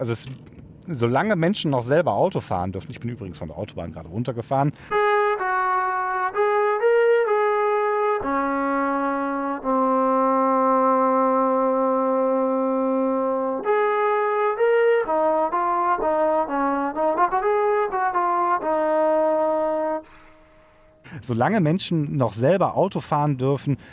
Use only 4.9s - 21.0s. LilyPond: \new Staff \with { instrumentName = "trombone" } { \time 4/4 \tempo 4 = 127 gis'4 fis'2 gis'4 | ais'4 gis'2 cis'4~ | cis'2 c'2~ | c'1~ |
c'2~ c'8 gis'4.~ | gis'8 ais'4 dis'4 f'4 dis'8~ | dis'8 cis'4 dis'8 f'16 fis'16 gis'4 fis'8 | f'4 dis'2. | }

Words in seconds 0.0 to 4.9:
also es solange Menschen noch selber Auto fahren dürfen, ich bin übrigens von der Autobahn gerade runtergefahren,